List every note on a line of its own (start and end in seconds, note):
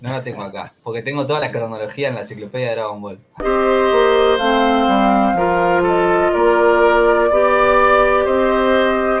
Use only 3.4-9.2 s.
3.40 3.91 C4
3.40 4.39 G4
3.40 5.37 C5
3.40 4.37 D#5
3.91 4.38 A#3
4.37 4.86 A3
4.37 5.37 C4
4.37 5.82 F5
4.87 5.33 G3
5.33 6.30 F3
5.33 7.30 F4
5.33 5.82 A#4
5.82 6.31 A4
5.82 6.33 D#5
6.33 7.30 A#3
6.33 7.29 A#4
6.33 8.26 D5
7.29 8.25 B3
7.29 9.20 G4
7.29 8.24 D5
8.24 9.20 C4
8.24 9.20 C5
8.24 9.20 D#5